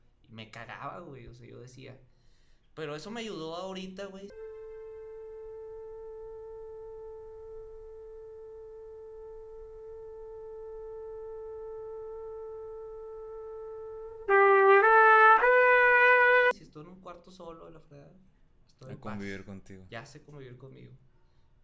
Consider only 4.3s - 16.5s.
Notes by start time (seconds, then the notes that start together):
4.30 A4
14.27 G4
14.82 A4
15.42 B4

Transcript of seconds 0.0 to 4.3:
Y me cagaba, güey, o sea, yo decía, pero eso me ayudó ahorita, güey.